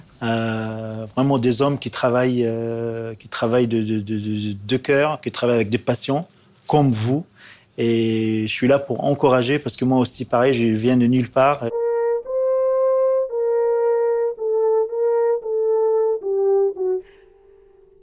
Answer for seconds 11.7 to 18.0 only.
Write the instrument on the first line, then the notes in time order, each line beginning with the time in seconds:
horn
11.70 A#4
12.25 C5
13.29 A#4
14.37 A4
14.88 A#4
15.42 A4
16.21 G4
16.76 F#4